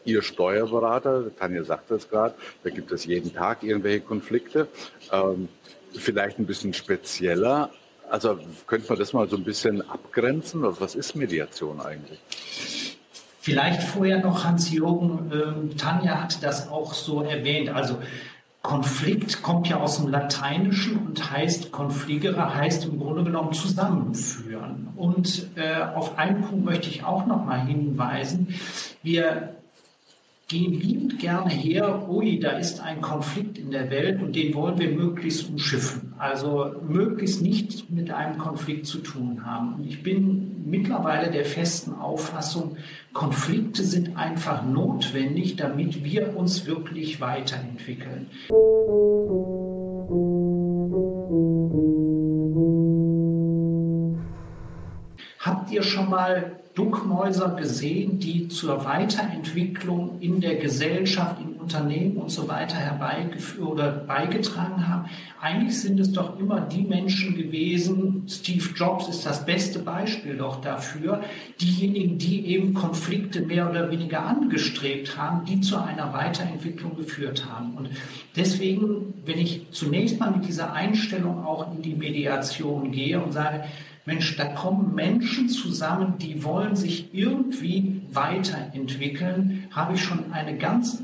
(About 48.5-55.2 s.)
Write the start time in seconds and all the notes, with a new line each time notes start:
48.50 A3
48.86 G#3
49.27 F#3
50.10 F3
50.91 F#3
51.29 E3
51.72 D#3
52.53 E3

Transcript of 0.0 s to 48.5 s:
Ihr Steuerberater, Tanja sagte es gerade, da gibt es jeden Tag irgendwelche Konflikte. Ähm, vielleicht ein bisschen spezieller. Also könnte man das mal so ein bisschen abgrenzen? Also was ist Mediation eigentlich? Vielleicht vorher noch Hans-Jürgen, äh, Tanja hat das auch so erwähnt. Also Konflikt kommt ja aus dem Lateinischen und heißt Konfligere, heißt im Grunde genommen zusammenführen. Und äh, auf einen Punkt möchte ich auch noch mal hinweisen. Wir gehen liebend gerne her, ui, da ist ein Konflikt in der Welt und den wollen wir möglichst umschiffen. Also möglichst nicht mit einem Konflikt zu tun haben. Und ich bin mittlerweile der festen Auffassung, Konflikte sind einfach notwendig, damit wir uns wirklich weiterentwickeln.